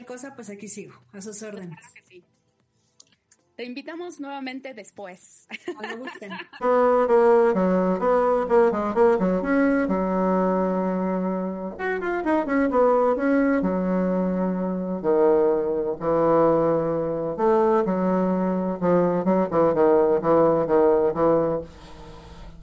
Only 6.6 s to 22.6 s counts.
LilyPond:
\new Staff \with { instrumentName = "bassoon" } { \time 4/4 \tempo 4 = 128 b4 ais4 fis4 b4 | ais8 gis8 ais8 fis8 cis'4 fis4~ | fis2. fis'8 f'8 | dis'8 cis'8 b4 cis'4 fis4~ |
fis2 dis2 | e2. a4 | fis2 f4 fis8 e8 | dis4 e4 dis4 e4 | }